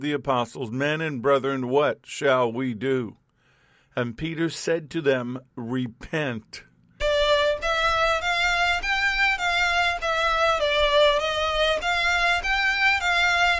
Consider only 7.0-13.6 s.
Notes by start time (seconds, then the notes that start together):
7.00 D5
7.62 E5
8.21 F5
8.82 G5
9.38 F5
10.01 E5
10.60 D5
11.19 D#5
11.81 F5
12.43 G5
13.00 F5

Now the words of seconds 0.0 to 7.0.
the apostles, Men and brethren, what shall we do? And Peter said to them, Repent,